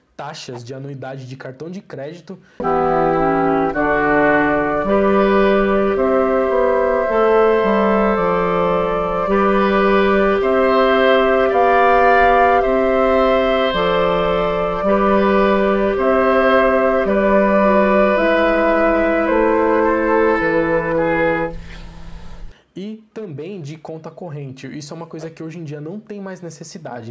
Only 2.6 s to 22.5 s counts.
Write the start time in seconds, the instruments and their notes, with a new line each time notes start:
2.60 bassoon E3, clarinet B3, oboe E4, flute G4
3.16 clarinet C#4
3.72 bassoon D3, clarinet D4, oboe F#4, flute D5
4.83 bassoon G3, clarinet G4, oboe B4
5.95 bassoon C4, oboe C5, flute E5
6.49 bassoon B3
7.08 bassoon A3, clarinet A4
7.63 bassoon G3
8.15 bassoon F3, flute D5
9.27 bassoon G3, clarinet G4, oboe B4
10.41 bassoon C4, oboe C5, flute E5
11.49 bassoon B3, oboe D5, flute F5
12.61 bassoon C4, oboe C5, flute E5
13.73 bassoon F3, clarinet A4, flute D5
14.82 bassoon G3, clarinet G4, oboe B4
15.97 bassoon C4, oboe C5, flute E5
17.04 bassoon G3, oboe B4, flute D5
17.61 clarinet F#4
18.16 bassoon G#3, clarinet E4, flute E5
19.26 bassoon A3, flute C5
19.83 oboe A4
20.39 bassoon E3, flute B4
20.96 oboe G#4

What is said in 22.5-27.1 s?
e também de conta corrente. Isso é uma coisa que hoje em dia não tem mais necessidade.